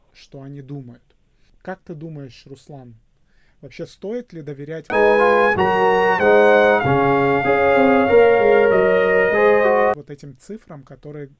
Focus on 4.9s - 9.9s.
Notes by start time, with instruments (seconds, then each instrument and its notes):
4.90 tuba G#3, trombone D#4, horn B4, trumpet G#5
5.18 trombone F4
5.55 tuba F#3, trombone F#4, horn A#4, trumpet A#5
6.16 tuba G#3, trombone D#4, horn C5, trumpet F#5
6.79 tuba C#3, trombone C#4, horn G#4, trumpet F5
7.43 tuba C#4, trombone G#4, horn C#5
7.75 tuba C4
8.08 tuba A#3, trombone A#4
8.39 tuba G#3
8.70 tuba F#3, trumpet D#5
9.30 tuba G#3, trombone G#4, horn C5
9.63 trombone F#4